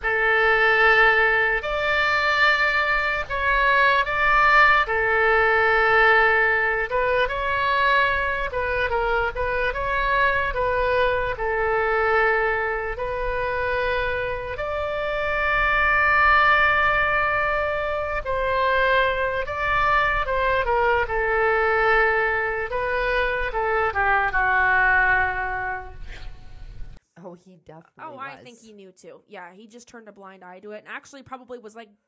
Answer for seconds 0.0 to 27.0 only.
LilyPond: \new Staff \with { instrumentName = "oboe" } { \time 4/4 \tempo 4 = 74 a'2 d''2 | cis''4 d''4 a'2~ | a'8 b'8 cis''4. b'8 ais'8 b'8 | cis''4 b'4 a'2 |
b'2 d''2~ | d''2~ d''8 c''4. | d''4 c''8 ais'8 a'2 | b'4 a'8 g'8 fis'2 | }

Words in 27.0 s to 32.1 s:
Oh, he definitely. Oh, I think he knew too. Yeah, he just turned a blind eye to it and actually probably was like